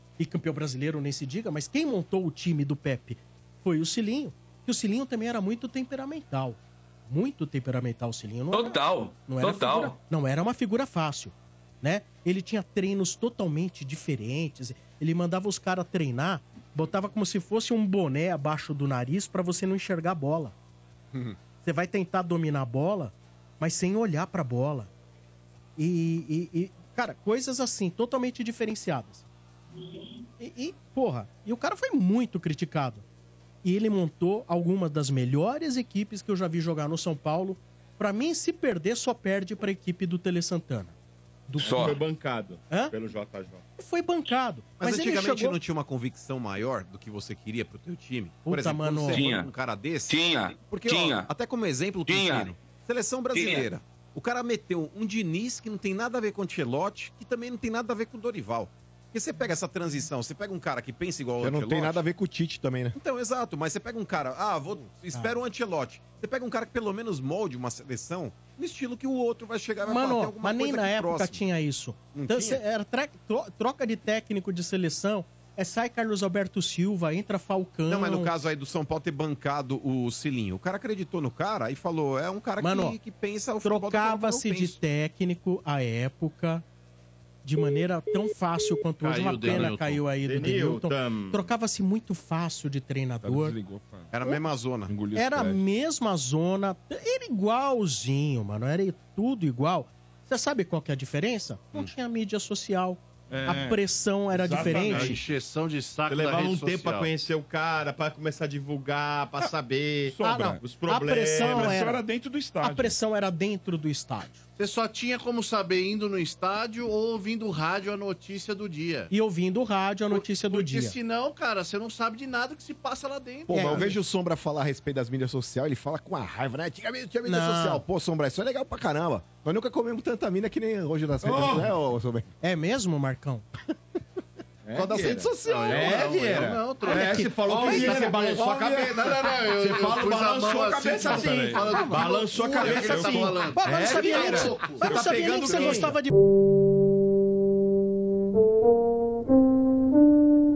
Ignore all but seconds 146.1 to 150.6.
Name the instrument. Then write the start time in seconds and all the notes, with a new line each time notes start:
tuba
146.10 G3
148.34 A3
148.62 A#3
149.28 C4
149.92 D4